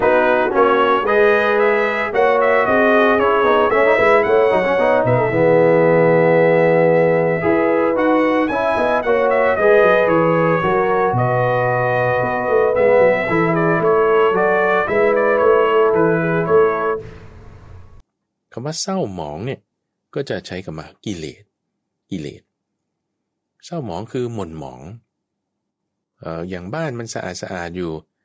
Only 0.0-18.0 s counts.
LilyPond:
<<
  \new Staff \with { instrumentName = "trumpet" } { \time 4/4 \tempo 4 = 113 b'4 cis''4 dis''4 e''4 | fis''8 e''8 dis''4 cis''4 e''4 | fis''4. e''2~ e''8~ | e''2. fis''4 |
gis''4 fis''8 e''8 dis''4 cis''4~ | cis''4 dis''2. | e''4. d''8 cis''4 d''4 | e''8 d''8 cis''4 b'4 cis''4 | }
  \new Staff \with { instrumentName = "horn" } { \time 4/4 fis'2 b'2 | cis''4 gis'2 cis''8 b'8 | cis''4. b'16 a'16 gis'2~ | gis'2 b'2 |
e''8 dis''8 cis''4 b'2 | ais'4 b'2.~ | b'4 a'8 gis'8 a'2 | b'4. a'4 gis'8 a'4 | }
  \new Staff \with { instrumentName = "trombone" } { \time 4/4 dis'4 cis'4 gis'2 | fis'2 e'8 dis'8 cis'16 dis'16 e'8~ | e'8 dis'16 cis'16 dis'4 b2~ | b2 gis'4 fis'4 |
e'4 fis'4 gis'2 | fis'1 | b4 e'2 fis'4 | e'1 | }
  \new Staff \with { instrumentName = "tuba" } { \time 4/4 b4 ais4 gis2 | ais4 c'4 cis'8 b8 a8 gis8 | a8 fis8 b8 b,8 e2~ | e2 e'4 dis'4 |
cis'8 b8 ais4 gis8 fis8 e4 | fis4 b,2 b8 a8 | gis8 fis8 e4 a4 fis4 | gis4 a4 e4 a4 | }
>>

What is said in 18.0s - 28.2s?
คำว่าเศร้าหมองเนี่ยก็จะใช้กับมากิเลสกิเลสเศร้าหมองคือหม่นหมองเอ่ออย่างบ้านมันสะอาดสะอาดอยู่